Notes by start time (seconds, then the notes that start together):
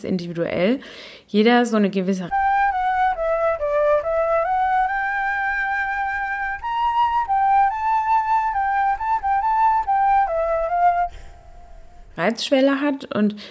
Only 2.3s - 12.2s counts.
2.30 G5
2.71 F#5
3.15 E5
3.59 D5
4.02 E5
4.44 F#5
4.87 G5
6.61 A#5
7.27 G5
7.69 A5
8.53 G5
8.98 A5
9.22 G5
9.41 A5
9.86 G5
10.27 E5
10.68 F5